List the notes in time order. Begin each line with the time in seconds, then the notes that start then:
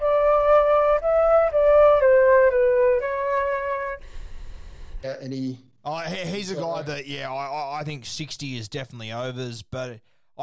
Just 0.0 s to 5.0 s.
0.00 D5
1.00 E5
1.51 D5
2.00 C5
2.50 B4
3.00 C#5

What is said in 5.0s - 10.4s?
any Oh, he's a guy that yeah, I- I, I think sixty is definitely overs, but I,